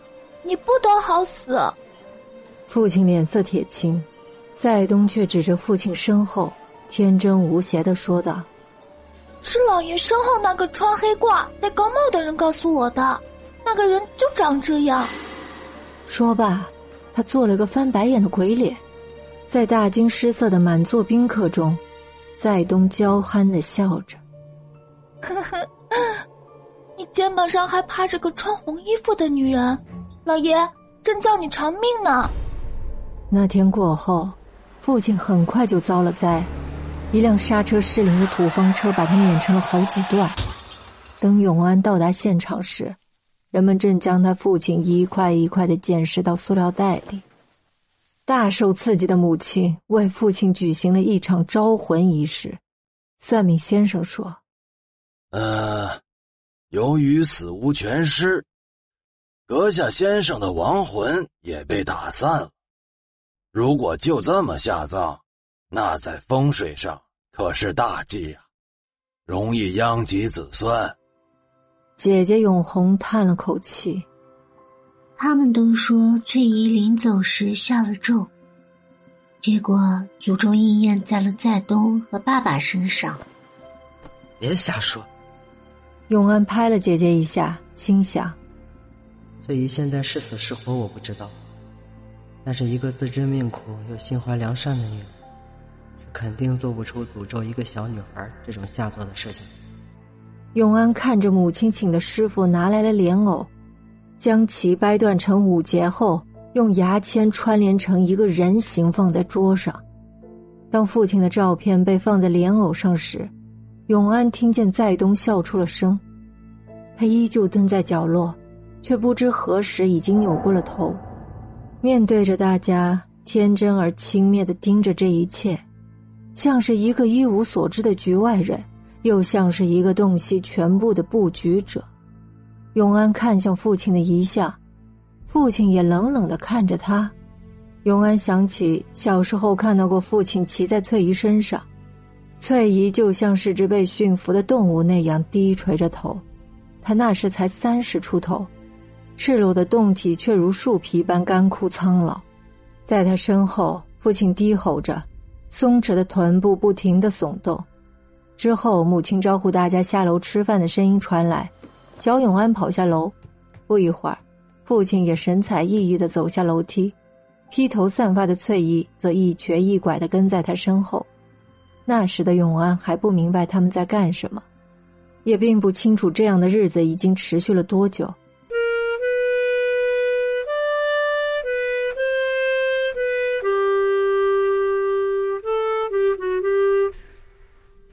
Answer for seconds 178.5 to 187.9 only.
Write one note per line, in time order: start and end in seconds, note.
178.50 178.99 A#4
178.99 180.46 B4
180.46 181.43 D5
181.43 181.93 B4
181.95 182.94 C5
182.95 183.42 B4
183.42 185.40 G4
185.42 185.90 A4
185.90 186.15 G4
186.18 186.41 F#4
186.41 186.91 G4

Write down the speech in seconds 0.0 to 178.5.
你不得好死！”父亲脸色铁青，在东却指着父亲身后，天真无邪的说道：“是老爷身后那个穿黑褂、戴高帽的人告诉我的，那个人就长这样。”说罢，他做了个翻白眼的鬼脸，在大惊失色的满座宾客中。在东娇憨的笑着，呵呵，你肩膀上还趴着个穿红衣服的女人，老爷正叫你偿命呢。那天过后，父亲很快就遭了灾，一辆刹车失灵的土方车把他碾成了好几段。等永安到达现场时，人们正将他父亲一块一块的捡拾到塑料袋里。大受刺激的母亲为父亲举行了一场招魂仪式。算命先生说：“呃，由于死无全尸，阁下先生的亡魂也被打散了。如果就这么下葬，那在风水上可是大忌啊，容易殃及子孙。”姐姐永红叹了口气。他们都说翠姨临走时下了咒，结果诅咒应验在了在东和爸爸身上。别瞎说！永安拍了姐姐一下，心想：翠姨现在是死是活我不知道，但是一个自知命苦又心怀良善的女人，是肯定做不出诅咒一个小女孩这种下作的事情。永安看着母亲请的师傅拿来了莲藕。将其掰断成五节后，用牙签串联成一个人形放在桌上。当父亲的照片被放在莲藕上时，永安听见在东笑出了声。他依旧蹲在角落，却不知何时已经扭过了头，面对着大家，天真而轻蔑的盯着这一切，像是一个一无所知的局外人，又像是一个洞悉全部的布局者。永安看向父亲的遗像，父亲也冷冷的看着他。永安想起小时候看到过父亲骑在翠姨身上，翠姨就像是只被驯服的动物那样低垂着头。他那时才三十出头，赤裸的胴体却如树皮般干枯苍老。在他身后，父亲低吼着，松弛的臀部不停的耸动。之后，母亲招呼大家下楼吃饭的声音传来，小永安跑下楼。不一会儿，父亲也神采奕奕的走下楼梯，披头散发的翠姨则一瘸一拐的跟在他身后。那时的永安还不明白他们在干什么，也并不清楚这样的日子已经持续了多久。